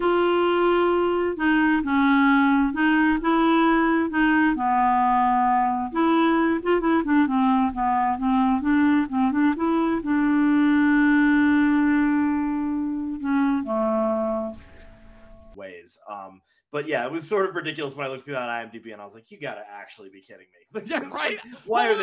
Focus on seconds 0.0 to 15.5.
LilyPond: \new Staff \with { instrumentName = "clarinet" } { \time 4/4 \tempo 4 = 132 f'2. dis'4 | cis'2 dis'4 e'4~ | e'4 dis'4 b2~ | b4 e'4. f'8 e'8 d'8 |
c'4 b4 c'4 d'4 | c'8 d'8 e'4 d'2~ | d'1~ | d'4 cis'4 a2 | }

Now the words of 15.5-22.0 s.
ways um but yeah it was sort of ridiculous when i looked through that imdb and i was like you gotta actually be kidding me yeah right why well, are